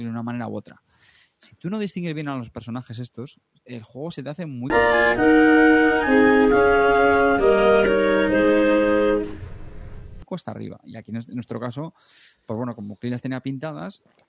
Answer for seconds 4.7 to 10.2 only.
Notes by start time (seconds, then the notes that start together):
4.70 A#3 F4 D5 A#5
4.91 G#5
5.15 D#4 A#4 F#5
6.01 C4 G#5
6.08 G#4
6.50 C#4 F5
7.38 G3 A#3 A#4 D#5
7.85 D#4 C#5
8.29 G#3 G#4 C5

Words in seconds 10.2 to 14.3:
cuesta arriba. Y aquí en es- en nuestro caso, pues bueno, como Clint las tenía pintadas,